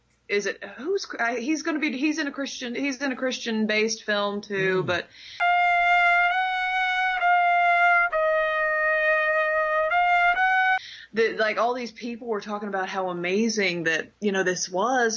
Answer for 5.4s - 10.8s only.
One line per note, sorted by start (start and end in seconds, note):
5.40 6.30 F5
6.30 7.19 F#5
7.20 8.09 F5
8.11 9.89 D#5
9.89 10.34 F5
10.35 10.78 F#5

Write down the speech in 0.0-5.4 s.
is it who's he's going to be? He's in a Christian. He's in a Christian based film too, but.